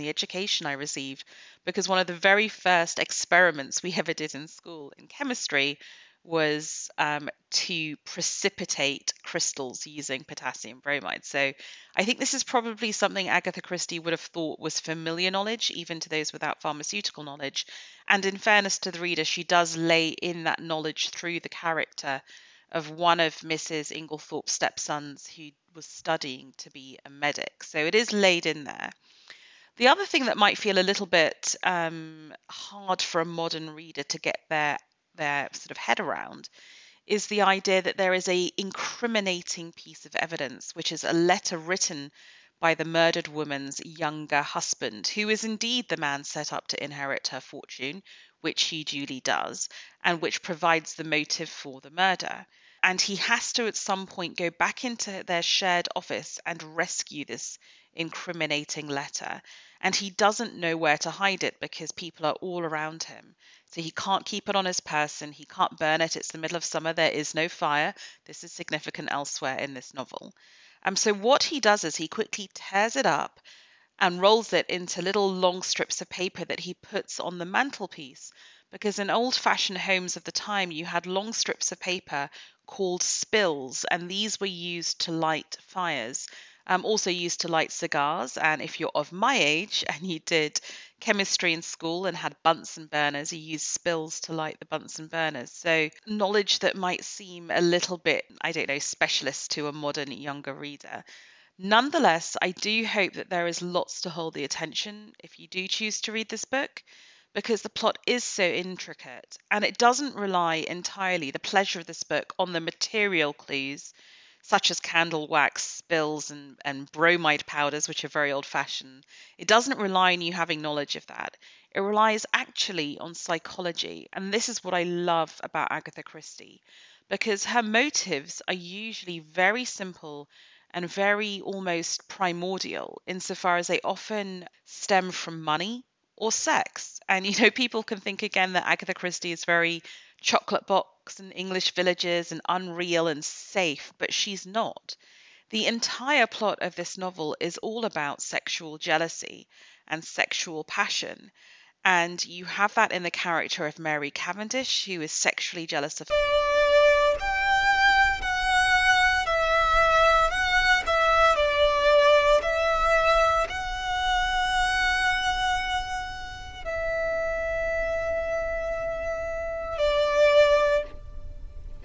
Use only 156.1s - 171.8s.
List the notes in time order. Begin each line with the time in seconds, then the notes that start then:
156.10 D5
157.19 G5
158.21 F#5
159.26 E5
160.30 F#5
160.86 E5
161.35 D5
162.42 E5
163.49 F#5
166.64 E5
169.78 D5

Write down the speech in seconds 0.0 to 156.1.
the education I received because one of the very first experiments we ever did in school in chemistry was um, to precipitate crystals using potassium bromide. So I think this is probably something Agatha Christie would have thought was familiar knowledge, even to those without pharmaceutical knowledge. And in fairness to the reader, she does lay in that knowledge through the character of one of Mrs. Inglethorpe's stepsons who was studying to be a medic. So it is laid in there. The other thing that might feel a little bit um, hard for a modern reader to get their their sort of head around is the idea that there is a incriminating piece of evidence, which is a letter written by the murdered woman's younger husband, who is indeed the man set up to inherit her fortune, which he duly does, and which provides the motive for the murder. And he has to at some point go back into their shared office and rescue this incriminating letter. And he doesn't know where to hide it because people are all around him. So he can't keep it on his person. He can't burn it. It's the middle of summer. There is no fire. This is significant elsewhere in this novel. Um, so what he does is he quickly tears it up and rolls it into little long strips of paper that he puts on the mantelpiece. Because in old fashioned homes of the time, you had long strips of paper called spills, and these were used to light fires um, also used to light cigars. And if you're of my age and you did chemistry in school and had Bunsen burners, you used spills to light the Bunsen burners. So knowledge that might seem a little bit, I don't know, specialist to a modern younger reader. Nonetheless, I do hope that there is lots to hold the attention if you do choose to read this book because the plot is so intricate and it doesn't rely entirely, the pleasure of this book, on the material clues such as candle wax spills and, and bromide powders, which are very old fashioned. It doesn't rely on you having knowledge of that. It relies actually on psychology. And this is what I love about Agatha Christie, because her motives are usually very simple and very almost primordial insofar as they often stem from money or sex. And, you know, people can think again that Agatha Christie is very chocolate box and English villages and unreal and safe, but she's not. The entire plot of this novel is all about sexual jealousy and sexual passion. And you have that in the character of Mary Cavendish, who is sexually jealous of